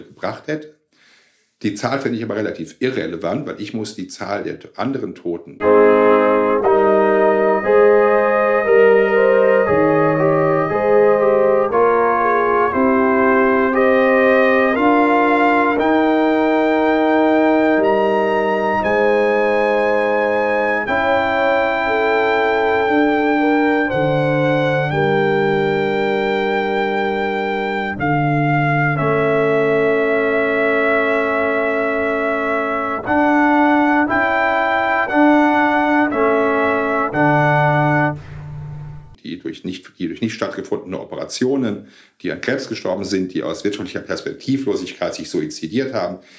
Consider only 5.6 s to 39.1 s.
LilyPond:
<<
  \new Staff \with { instrumentName = "trumpet" } { \time 4/4 \tempo 4 = 59 gis'4 dis''2.~ | dis''2 cis''4 c''4 | dis''4 f''4 g''2 | ais''4 gis''2 g''4~ |
g''2 fis''4 g''4~ | g''2 f''4 e''4~ | e''2. fis''4 | g''4 fis''4 e''4 fis''4 | }
  \new Staff \with { instrumentName = "horn" } { \time 4/4 dis'4 ais'4 c''4 ais'8 c''8 | cis''4 c''4 ais'8 gis'8 g'4 | c''4 ais'2.~ | ais'4 c''2 cis''4 |
a'4. ais'8 c''4 ais'4~ | ais'2 a'2~ | a'1~ | a'1 | }
  \new Staff \with { instrumentName = "trombone" } { \time 4/4 c'4 dis'4 gis'4 ais'4 | gis'8 g'8 gis'8 g'8 f'4 e'4 | g'4 f'4 dis'2~ | dis'2. e'4~ |
e'4 d'2.~ | d'2. cis'4~ | cis'2. d'4 | e'4 d'4 cis'4 d'4 | }
  \new Staff \with { instrumentName = "tuba" } { \time 4/4 gis4 g4 gis4 g4 | dis4 gis4 ais4 c'4~ | c'4 d'4 dis'2 | g4 gis2 cis'4~ |
cis'4 d'4 d4 g4~ | g2 d4 a4~ | a2. d'4 | cis'4 d'4 a4 d4 | }
>>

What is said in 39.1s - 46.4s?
die durch nicht, die durch nicht stattgefundene Operationen, die an Krebs gestorben sind, die aus wirtschaftlicher Perspektivlosigkeit sich suizidiert haben,